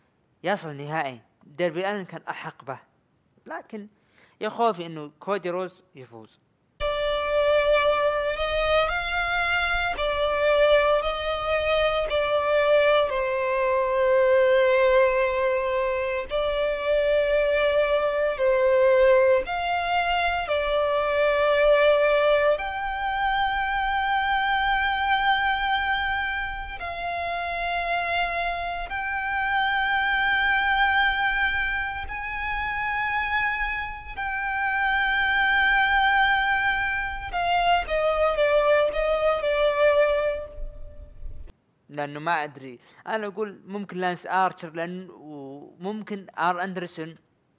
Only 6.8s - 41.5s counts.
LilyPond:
\new Staff \with { instrumentName = "violin" } { \time 4/4 \tempo 4 = 57 d''4. dis''8 f''4 d''4 | dis''4 d''4 c''2~ | c''4 d''2 c''4 | f''4 d''2 g''4~ |
g''2. f''4~ | f''4 g''2. | gis''2 g''2~ | g''4 f''8 dis''8 d''8 dis''8 d''4 | }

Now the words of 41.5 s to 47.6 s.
لأنه ما أدري. أنا أقول ممكن لانس ارشر لأن وممكن آرن أندرسون